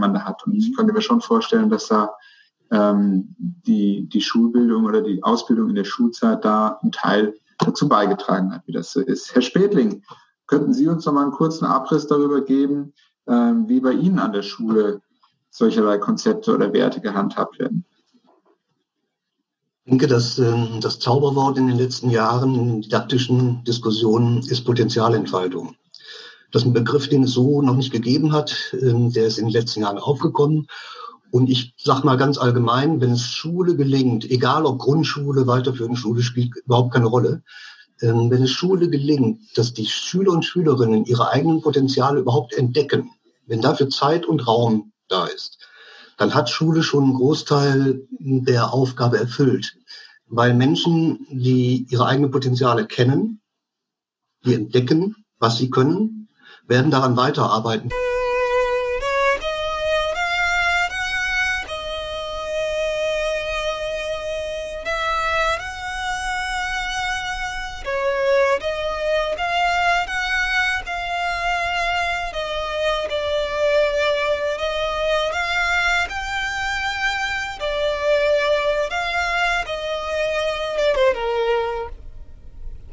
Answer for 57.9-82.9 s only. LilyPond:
\new Staff \with { instrumentName = "violin" } { \time 4/4 \tempo 4 = 80 b'4. cis''8 dis''4 f''4 | fis''4 dis''2.~ | dis''4~ dis''16 e''4 fis''4.~ fis''16~ | fis''4~ fis''16 cis''4 dis''4 f''8.~ |
f''16 fis''4 f''2 dis''8.~ | dis''16 d''2 dis''4 f''8.~ | f''16 g''2 d''4.~ d''16 | f''4 dis''4. d''16 c''16 ais'4 | }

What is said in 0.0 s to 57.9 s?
man da hat. Und ich könnte mir schon vorstellen, dass da ähm, die, die Schulbildung oder die Ausbildung in der Schulzeit da einen Teil dazu beigetragen hat, wie das so ist. Herr Spätling, könnten Sie uns noch mal einen kurzen Abriss darüber geben, ähm, wie bei Ihnen an der Schule solcherlei Konzepte oder Werte gehandhabt werden? Ich denke, dass äh, das Zauberwort in den letzten Jahren in didaktischen Diskussionen ist Potenzialentfaltung. Das ist ein Begriff, den es so noch nicht gegeben hat. Ähm, der ist in den letzten Jahren aufgekommen. Und ich sage mal ganz allgemein, wenn es Schule gelingt, egal ob Grundschule, weiterführende Schule, spielt überhaupt keine Rolle, ähm, wenn es Schule gelingt, dass die Schüler und Schülerinnen ihre eigenen Potenziale überhaupt entdecken, wenn dafür Zeit und Raum da ist, dann hat Schule schon einen Großteil der Aufgabe erfüllt. Weil Menschen, die ihre eigenen Potenziale kennen, die entdecken, was sie können, werden daran weiterarbeiten,